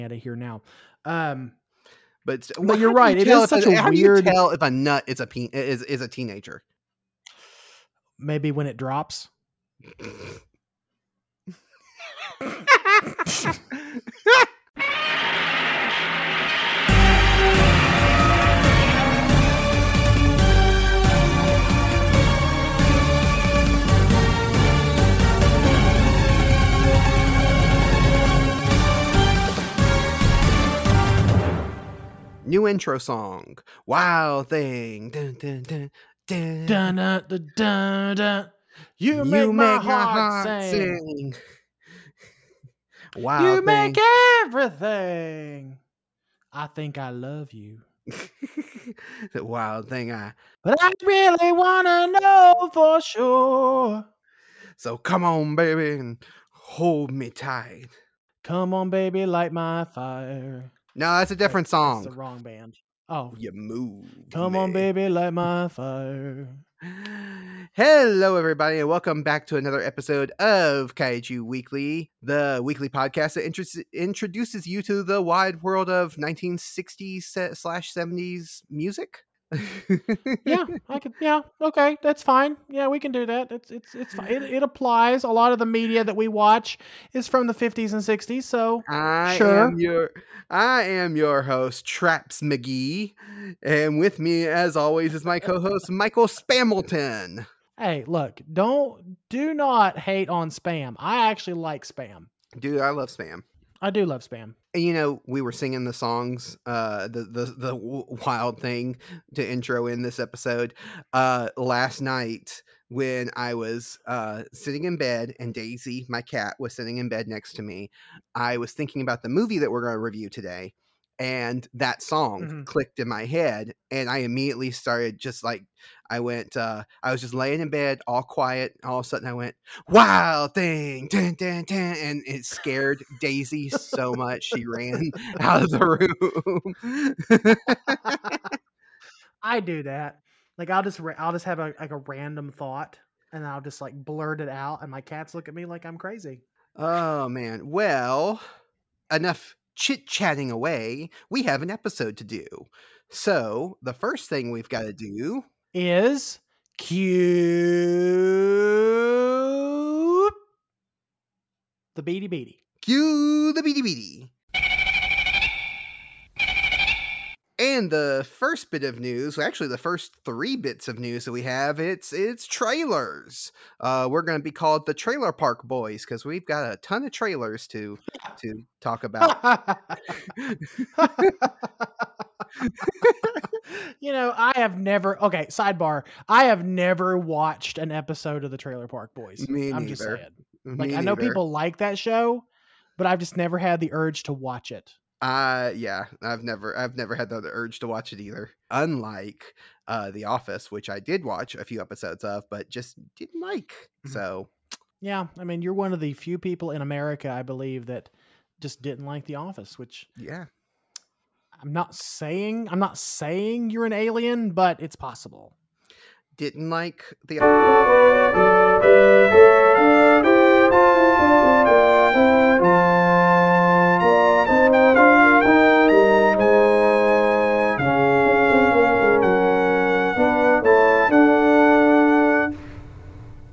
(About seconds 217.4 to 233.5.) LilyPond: <<
  \new Staff \with { instrumentName = "trumpet" } { \time 4/4 \tempo 4 = 127 d''2. e''4~ | e''4 f''4 g''4 a''4~ | a''4 g''2 a''4~ | a''2 ais''4 a''8 g''8 |
f''4 g''4 ais''4 gis''4~ | gis''2 f''2~ | f''4 fis''2. | a''4 fis''2. | }
  \new Staff \with { instrumentName = "horn" } { \time 4/4 a'4 b'8 cis''8 d''2 | cis''4 d''4 c''2 | d''2 c''2~ | c''2 d''4 c''4~ |
c''8 ais'2~ ais'8 c''4~ | c''2 gis'2 | ais'2. b'4 | cis''4 a'2. | }
  \new Staff \with { instrumentName = "trombone" } { \time 4/4 fis'2 a'4 b'4 | a'2 g'4 f'4~ | f'2 e'4 f'4~ | f'2. dis'4 |
f'4 dis'2.~ | dis'2 cis'2~ | cis'2. d'4 | e'4 d'2. | }
  \new Staff \with { instrumentName = "tuba" } { \time 4/4 d'8 cis'8 b4 fis4 g4 | a4 d'4 e'4 f'8 e'8 | d'8 c'8 ais4 c'4 f4~ | f2 ais4 c'4 |
d'4 dis'4 g4 gis4~ | gis2 cis4 cis'8 c'8 | ais8 gis8 fis2 b4 | a4 d'2. | }
>>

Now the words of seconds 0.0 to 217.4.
at it here now. Um, But, But you're right, you it tell is if such a how do you weird- tell if a nut is a pe- is is a teenager. maybe when it drops. New intro song. Wild thing. Dun, dun, dun, dun. Dun, dun, dun, dun, dun. You, make, my heart, sing. sing. Wild You thing. make everything. I think I love you. the wild thing. I But I really want to know for sure. so come on, baby, and hold me tight. Come on, baby, light my fire. No, that's a different That's song. the wrong band. Oh, You move. come on, baby, light my fire. Hello, everybody, and welcome back to another episode of Kaiju Weekly, the weekly podcast that intro- introduces you to the wide world of 1960s se- slash 70s music. Yeah, I could. Yeah, okay, that's fine. Yeah, we can do that. It's it's it's fine. It, it applies. A lot of the media that we watch is from the 50s and 60s. So I Sure. am your I am your host, Traps McGee, and with me, as always, is my co-host Michael Spamilton. hey, look, don't do not hate on spam. I actually like spam. Dude, I love spam. I do love spam. You know, we were singing the songs, uh, the the the wild thing to intro in this episode, uh, last night when I was uh sitting in bed and Daisy, my cat, was sitting in bed next to me. I was thinking about the movie that we're going to review today, and that song Mhm. clicked in my head, and I immediately started just like I went. uh I was just laying in bed, all quiet. All of a sudden, I went wild thing, dun, dun, dun, and it scared Daisy so much she ran out of the room. I do that. Like I'll just I'll just have a like a random thought and I'll just like blurt it out and my cats look at me like I'm crazy. oh man. Well, enough chit chatting away. We have an episode to do. So the first thing we've got to do. Is cute the beady beady. Cue the beady beady. And the first bit of news, actually the first three bits of news that we have, it's it's trailers. Uh, we're going to be called the Trailer Park Boys because we've got a ton of trailers to to talk about. you know, I have never okay, sidebar. I have never watched an episode of the Trailer Park Boys. Me I'm just neither. saying. Like Me I know neither. people like that show, but I've just never had the urge to watch it. Uh yeah, I've never I've never had the urge to watch it either. Unlike uh The Office, which I did watch a few episodes of, but just didn't like. Mhm. So Yeah, I mean, you're one of the few people in America, I believe, that just didn't like The Office, which yeah. I'm not saying I'm not saying you're an alien, but it's possible. Didn't like The